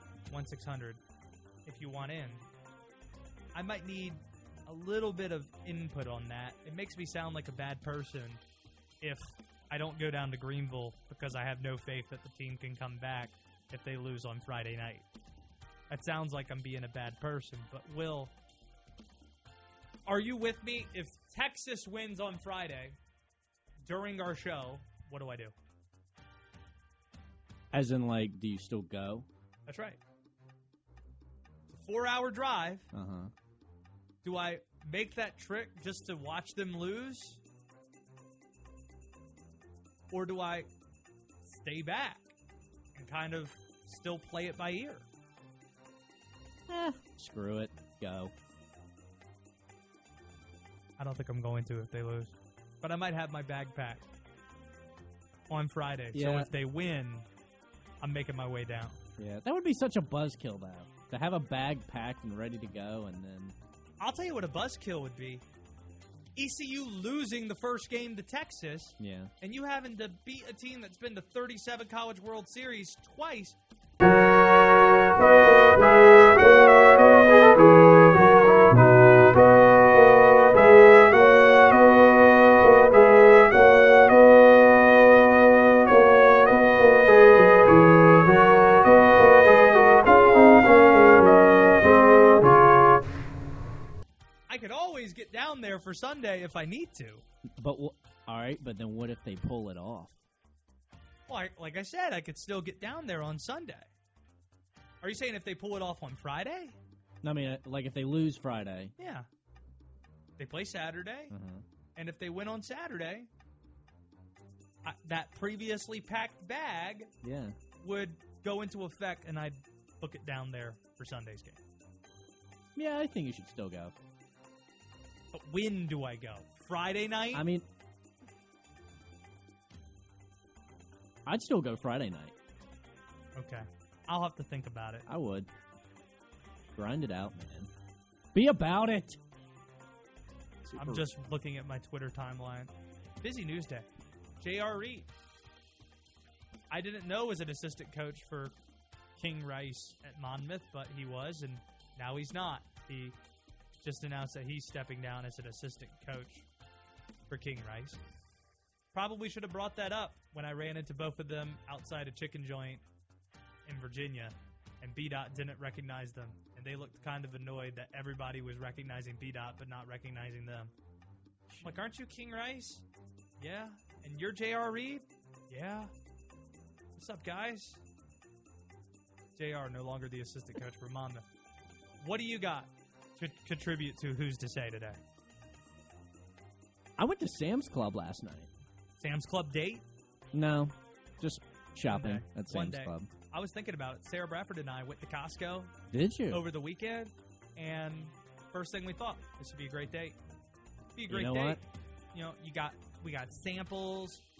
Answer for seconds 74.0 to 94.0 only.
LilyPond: <<
  \new Staff \with { instrumentName = "trumpet" } { \time 4/4 \tempo 4 = 101 cis''2 dis''4 e''4 | fis''8 e''8 dis''4 cis''2 | b'4 dis''2 e''4 | fis''4 dis''2 e''4 |
fis''4 dis''2. | cis''4 dis''2 cis''4~ | cis''4 dis''2 f''4~ | f''4 dis''2 cis''4 | }
  \new Staff \with { instrumentName = "horn" } { \time 4/4 ais'2 b'2 | cis''4. b'4. ais'4 | fis'4 b'2. | cis''4 b'2. |
cis''4 b'2. | cis''4 b'2. | ais'4 b'4. ais'8 gis'4 | ais'2 gis'2 | }
  \new Staff \with { instrumentName = "trombone" } { \time 4/4 fis'2. gis'4 | fis'4. gis'16 a'16 gis'4 fis'8 e'8 | dis'4 fis'2 gis'4 | fis'2. gis'4 |
fis'1~ | fis'2 gis'2 | fis'2 gis'8 fis'8 f'8 dis'8 | cis'2 c'4 f'4 | }
  \new Staff \with { instrumentName = "tuba" } { \time 4/4 fis2 b8 ais8 gis4 | ais4 b4 e4 fis4 | b,4 b4 ais4 gis4 | ais4 b4. ais8 gis4 |
ais4 b2. | ais4 b8 ais8 gis8 fis8 e4 | fis4 b8 ais8 gis4 cis'8 c'8 | ais8 gis8 fis4 gis4 cis4 | }
>>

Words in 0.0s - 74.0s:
1600 if you want in. I might need a little bit of input on that. It makes me sound like a bad person if I don't go down to Greenville because I have no faith that the team can come back if they lose on Friday night. That sounds like I'm being a bad person, but Will, are you with me? If Texas wins on Friday during our show, what do I do? As in, like, do you still go? That's right. It's a four hour drive. Uh huh. Do I make that trick just to watch them lose? Or do I stay back and kind of still play it by ear? Eh, screw it. Go. I don't think I'm going to if they lose. But I might have my bag packed on Friday. Yeah. So if they win, I'm making my way down. Yeah, that would be such a buzzkill, though. To have a bag packed and ready to go, and then I'll tell you what a buzzkill would be. ECU losing the first game to Texas yeah, and you having to beat a team that's been to 37 College World Series twice,